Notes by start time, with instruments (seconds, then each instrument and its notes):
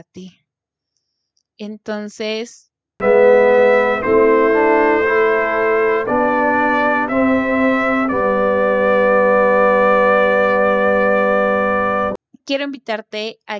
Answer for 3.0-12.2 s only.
3.00 tuba G#3, trombone B3, horn B4, trumpet E5
4.02 tuba A3, trombone C4, horn E4, trumpet C5
4.53 trombone D4
5.04 trombone E4, horn A4
6.06 tuba B3, trombone D4, horn G4, trumpet D5
7.08 tuba C4, trombone C4, trumpet E5
8.08 tuba G3, trombone B3, trumpet D5